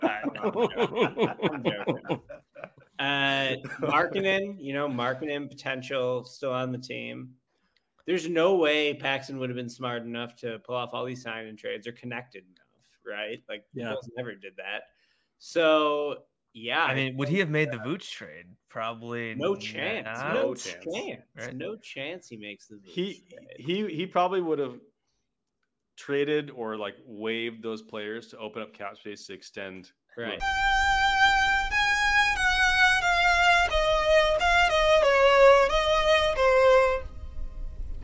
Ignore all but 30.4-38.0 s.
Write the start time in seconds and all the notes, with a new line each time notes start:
30.40 G5
31.70 G#5
32.35 F#5
33.01 F5
33.70 D#5
34.39 F5
34.69 D#5
35.02 C#5
35.68 D#5
36.35 C5